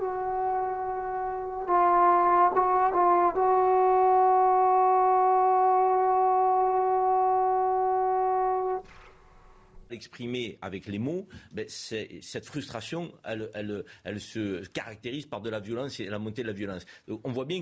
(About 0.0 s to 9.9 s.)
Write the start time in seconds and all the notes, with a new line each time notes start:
0.00 F#4
1.67 F4
2.55 F#4
2.93 F4
3.35 F#4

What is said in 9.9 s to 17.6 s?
l'exprimer avec les mots, ben, cette frustration, elle, elle, elle se caractérise par de la violence et la montée de la violence. on voit bien